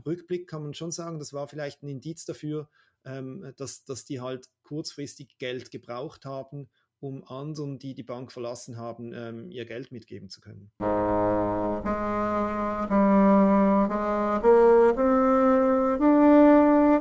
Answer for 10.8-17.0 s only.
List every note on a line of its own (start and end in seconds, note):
10.80 11.82 G#2
11.84 12.87 G#3
12.89 13.88 G3
13.88 14.40 G#3
14.42 14.93 A#3
14.95 15.99 C4
15.99 17.01 D4